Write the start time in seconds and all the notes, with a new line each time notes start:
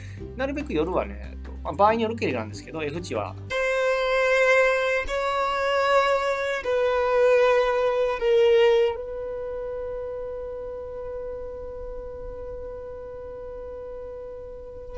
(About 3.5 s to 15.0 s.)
3.50 C5
5.07 C#5
6.63 B4
8.19 A#4
8.95 B4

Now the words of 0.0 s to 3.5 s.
なるべく夜はね、まあ、場合によるけりなんですけど F 値は